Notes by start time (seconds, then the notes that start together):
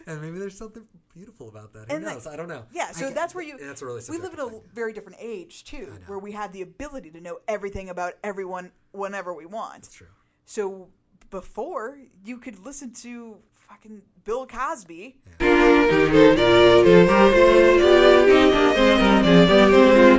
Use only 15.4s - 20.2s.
15.40 A#3 D4 F4 A#4
15.88 D#3 D#4 G4
16.11 A4 C5
16.36 A#2 F4 A#4 D5
16.83 F3 A4 C5
17.07 G3 G4 A#4
17.32 A3 F4 C5
17.77 B3 G4 D5
18.26 C4 D#4 D#5
18.51 A#3 D4
18.74 G#3 C4 C5
18.98 G3 A#4
19.23 F3 G#4 D5
19.47 G3 B3 G4
19.70 G#3 C4 C5
19.95 F4